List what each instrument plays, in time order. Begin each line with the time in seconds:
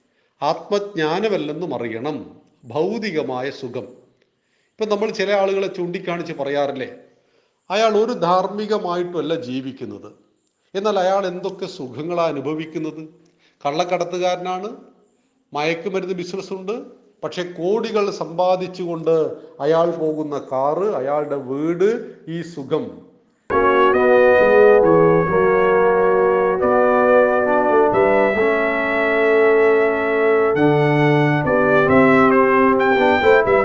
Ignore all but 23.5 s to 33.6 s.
23.50 tuba A#3, trombone C#4, horn F#4, trumpet C#5
23.92 tuba B3, trombone B3, trumpet D#5
24.39 tuba G#3, horn G#4
24.82 tuba E3, trumpet C#5
25.26 tuba F#3, trombone A#3, horn F#4
26.58 trombone B3, tuba B3, trumpet D5
27.44 trombone D4
27.70 tuba A3
27.92 tuba G3, horn B4, trumpet E5
28.34 tuba A3, trombone C#4, horn A4
30.54 tuba D3, trombone D4, trumpet F#5
31.44 tuba B3, horn G4, trumpet D5
31.84 trombone C4, tuba C4, trumpet E5
32.30 trumpet C5
32.79 trumpet G5
32.97 tuba B3, trombone D4
33.22 tuba A3, trombone E4, horn C5
33.44 tuba G3, horn B4, trumpet E5